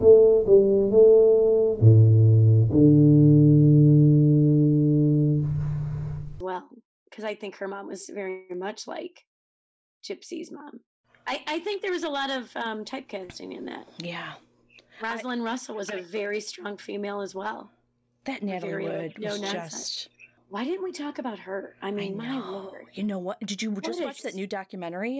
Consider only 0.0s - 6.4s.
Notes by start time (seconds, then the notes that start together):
0.00 A3
0.46 G3
0.90 A3
1.80 A2
2.72 D3